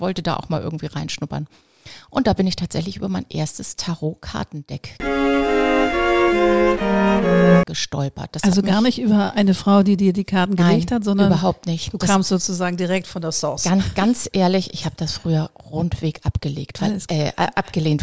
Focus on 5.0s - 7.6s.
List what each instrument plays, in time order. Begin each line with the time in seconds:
5.00 cello C#4, viola C#4, violin G#4 F5
5.45 cello C4, viola D#4
5.90 cello A#3, viola F4, violin C#5
6.31 cello G#3, violin C5
6.77 cello G3, viola A#3, violin A#4 D#5
7.21 cello F3, violin G#4 C#5